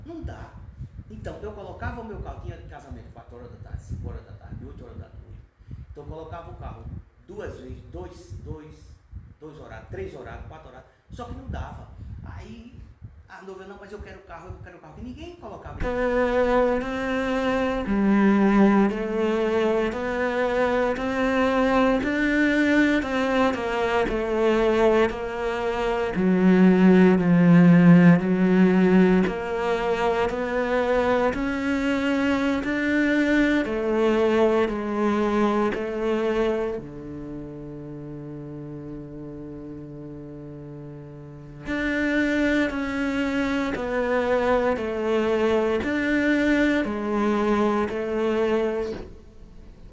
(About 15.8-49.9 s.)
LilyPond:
\new Staff \with { instrumentName = "cello" } { \time 4/4 \tempo 4 = 58 b4 c'4 g4 a4 | b4 c'4 d'4 c'8 ais8 | a4 ais4 fis4 f4 | fis4 ais4 b4 cis'4~ |
cis'16 d'4 a4 gis4 a8.~ | a16 d2.~ d8.~ | d4 d'4 cis'4 b4 | a4 d'4 gis4 a4 | }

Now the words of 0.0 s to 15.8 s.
Não dá. Então, eu colocava o meu carro, tinha casamento 4 horas da tarde, 5 horas da tarde, 8 horas da noite. Então eu colocava o carro duas vezes, dois, dois, dois horários, três horários, quatro horários, só que não dava. Aí a noiva, não, mas eu quero o carro, eu quero o carro. E ninguém colocava